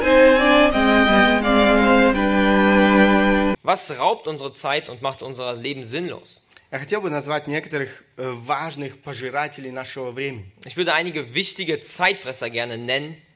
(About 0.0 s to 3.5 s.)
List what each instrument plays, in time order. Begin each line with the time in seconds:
0.00 cello C4, viola D#4, violin C5 G#5
0.38 viola D4, violin D5
0.70 cello G#3, viola C4, violin D#5 G5
1.07 cello G3, viola B3
1.24 cello G#3
1.42 viola C4, violin D5 F5
1.82 violin C5
2.12 cello G3, viola D4, violin B4 G5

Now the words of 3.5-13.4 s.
Was raubt unsere Zeit und macht unser Leben sinnlos? Я хотел бы назвать некоторых э, важных пожирателей нашего времени. Ich würde einige wichtige Zeitfresser gerne nennen.